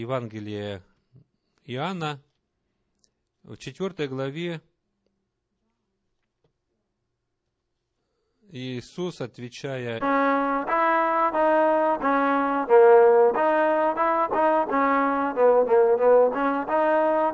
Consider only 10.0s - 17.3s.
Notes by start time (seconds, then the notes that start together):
10.00 C#4
10.68 E4
11.33 D#4
12.01 C#4
12.67 A#3
13.35 D#4
13.96 E4
14.34 D#4
14.69 C#4
15.35 B3
15.66 A#3
15.97 B3
16.33 C#4
16.68 D#4